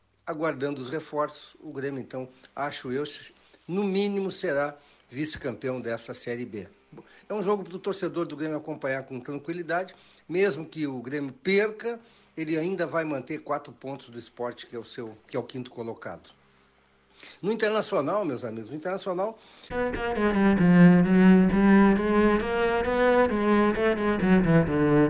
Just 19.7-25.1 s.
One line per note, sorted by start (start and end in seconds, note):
19.70 19.93 B3
19.95 20.16 A#3
20.16 20.34 G#3
20.34 20.57 G3
20.59 21.04 F3
21.04 21.49 F#3
21.52 21.96 G3
21.96 22.40 G#3
22.40 22.84 A#3
22.84 23.29 B3
23.29 23.74 G#3
23.75 23.96 A3
23.96 24.19 G#3
24.21 24.44 F#3
24.44 24.66 E3
24.67 25.10 D3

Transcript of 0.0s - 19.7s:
Aguardando os reforços, o Grêmio, então, acho eu, no mínimo será vice-campeão dessa Série B. É um jogo para o torcedor do Grêmio acompanhar com tranquilidade, mesmo que o Grêmio perca, ele ainda vai manter quatro pontos do esporte, que é o, seu, que é o quinto colocado. No Internacional, meus amigos, o Internacional